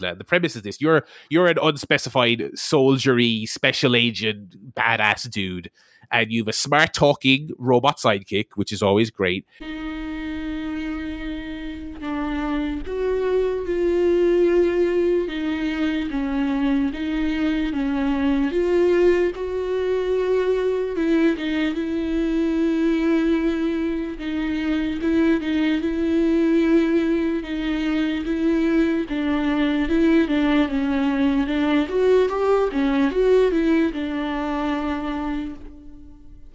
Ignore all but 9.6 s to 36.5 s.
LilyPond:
\new Staff \with { instrumentName = "viola" } { \time 4/4 \tempo 4 = 74 dis'2. d'4 | fis'4 f'2 dis'4 | cis'4 dis'4 cis'4 f'4 | fis'2 e'8 dis'8 e'4~ |
e'2 dis'4 e'8 dis'8 | e'2 dis'4 e'4 | d'4 e'8 d'8 cis'4 d'8 fis'8 | g'8 cis'8 fis'8 e'8 d'2 | }